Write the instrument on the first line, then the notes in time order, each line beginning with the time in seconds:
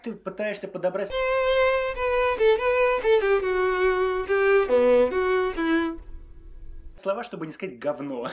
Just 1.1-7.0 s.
violin
1.10 C5
1.95 B4
2.38 A4
2.58 B4
3.03 A4
3.21 G4
3.42 F#4
4.27 G4
4.68 B3
5.11 F#4
5.56 E4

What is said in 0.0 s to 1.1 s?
ты пытаешься подобрать